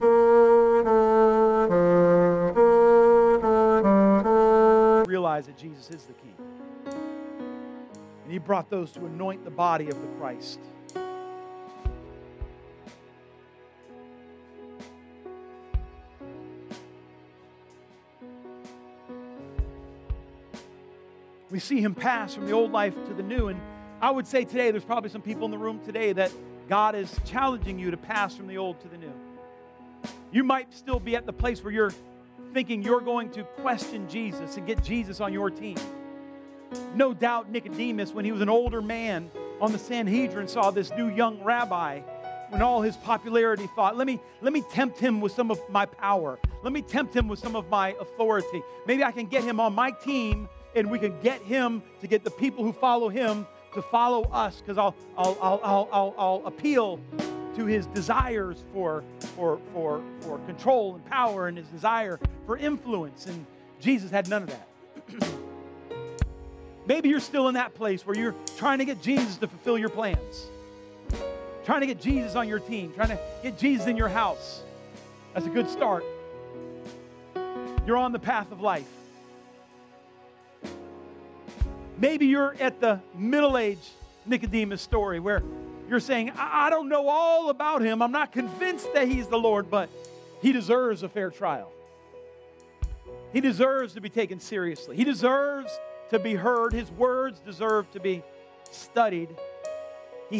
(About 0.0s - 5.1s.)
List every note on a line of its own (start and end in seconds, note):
0.00 0.83 A#3
0.83 1.68 A3
1.68 2.53 F3
2.54 3.38 A#3
3.41 3.81 A3
3.81 4.23 G3
4.23 5.05 A3